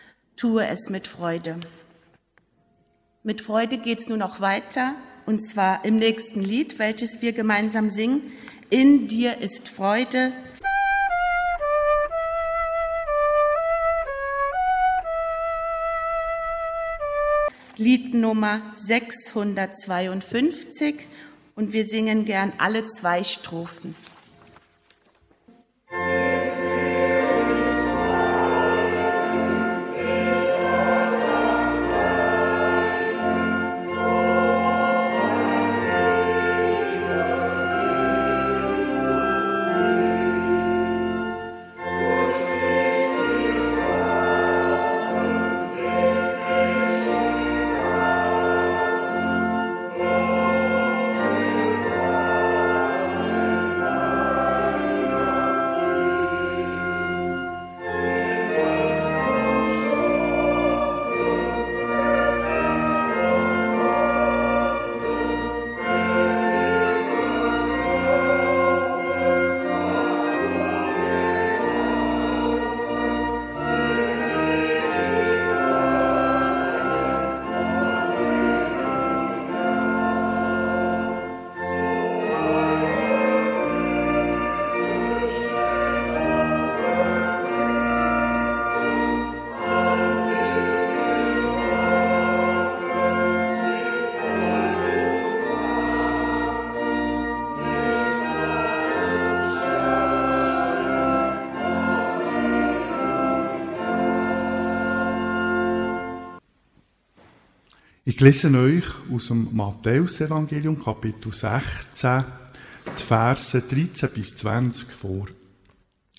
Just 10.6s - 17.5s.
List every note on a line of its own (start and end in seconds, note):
10.63 11.09 G5
11.09 11.58 F5
11.59 12.08 D5
12.09 13.06 E5
13.06 13.55 D5
13.55 14.04 E5
14.05 14.52 C#5
14.52 15.01 F#5
15.03 16.99 E5
16.99 17.48 D5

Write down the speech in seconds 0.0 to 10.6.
tue es mit Freude. Mit Freude geht's nun noch weiter und zwar im nächsten Lied, welches wir gemeinsam singen. In dir ist Freude,